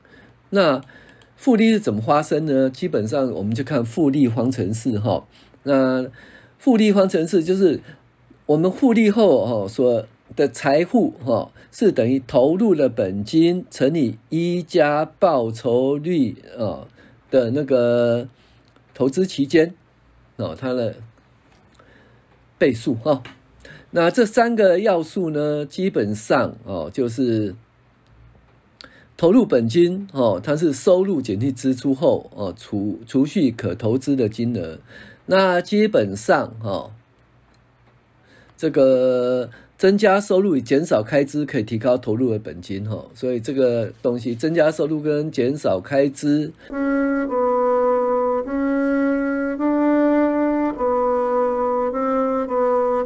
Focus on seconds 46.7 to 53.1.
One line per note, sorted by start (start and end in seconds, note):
46.70 47.28 C#4
47.28 48.44 B3
48.44 49.57 C#4
49.57 50.73 D4
50.77 51.91 B3
51.91 52.47 C4
52.47 53.05 B3